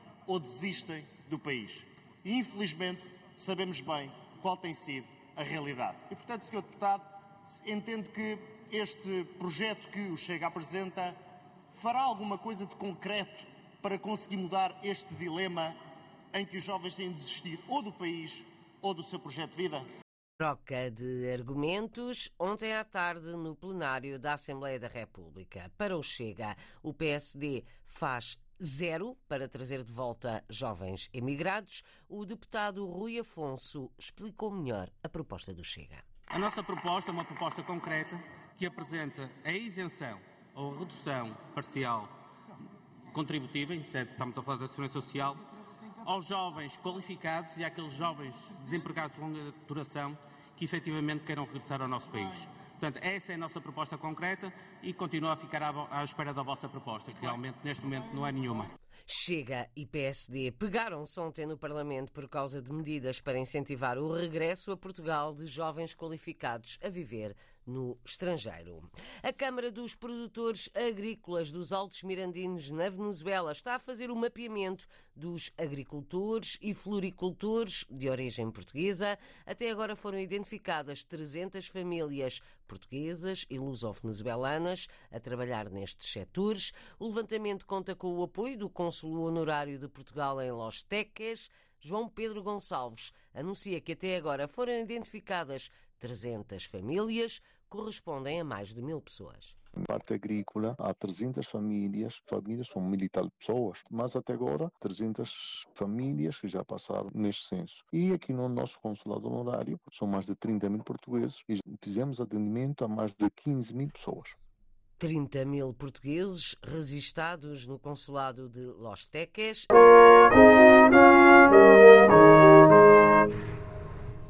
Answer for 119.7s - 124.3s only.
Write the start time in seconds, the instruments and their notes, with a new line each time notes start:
119.70 tuba A#3, trombone F4, horn A#4, trumpet C#5
120.30 tuba C4, trombone D#4, horn G#4, trumpet D#5
120.57 horn F#4
120.89 trombone C#4, tuba C#4, horn F4, trumpet F5
121.49 tuba G3, horn A#4, trumpet D#5
121.78 trombone A#3
122.09 tuba D#3, trombone D#4, horn G#4, trumpet C#5
122.39 horn G4
122.68 tuba G#3, horn G#4, trumpet C5